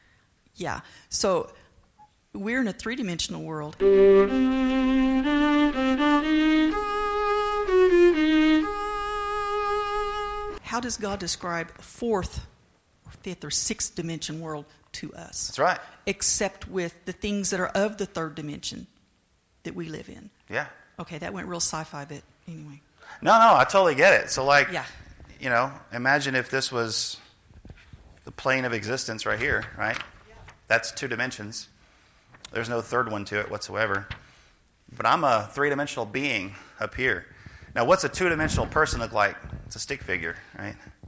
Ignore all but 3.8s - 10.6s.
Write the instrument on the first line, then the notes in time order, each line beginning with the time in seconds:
viola
3.80 G3
4.28 C4
5.23 D4
5.73 C4
5.98 D4
6.22 D#4
6.71 G#4
7.68 F#4
7.89 F4
8.13 D#4
8.62 G#4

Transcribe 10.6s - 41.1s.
How does God describe a fourth or fifth or sixth dimension world to us? That's right. Except with the things that are of the third dimension that we live in. Yeah. Okay, that went real sci fi, but anyway. No, no, I totally get it. So, like, Yeah. you know, imagine if this was the plane of existence right here, right? Yeah. That's two dimensions. There's no third one to it whatsoever. But I'm a three dimensional being up here. Now, what's a two dimensional person look like? It's a stick figure, right?